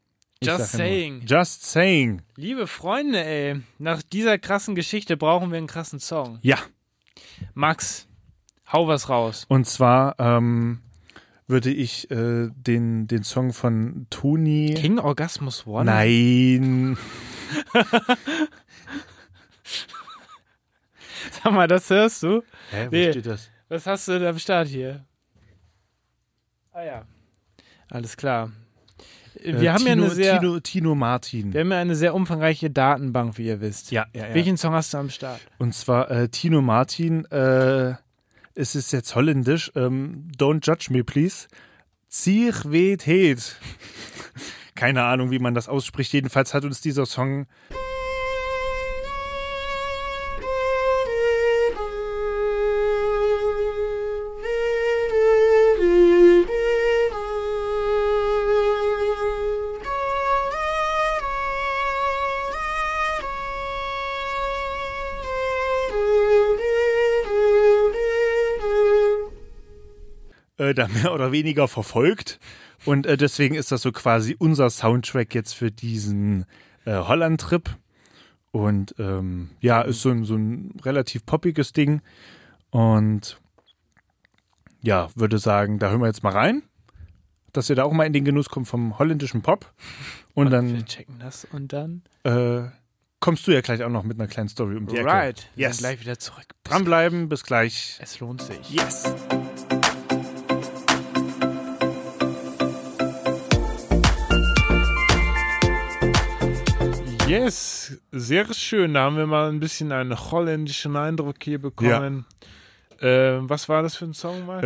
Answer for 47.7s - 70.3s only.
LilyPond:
\new Staff \with { instrumentName = "viola" } { \time 4/4 \tempo 4 = 89 c''2 cis''2 | c''4 ais'4 gis'2~ | gis'2 ais'4 a'4 | f'4 ais'4 gis'2~ |
gis'2 cis''4 dis''4 | cis''2 dis''4 cis''4~ | cis''2 c''4 gis'4 | ais'4 gis'4 ais'4 gis'4 | }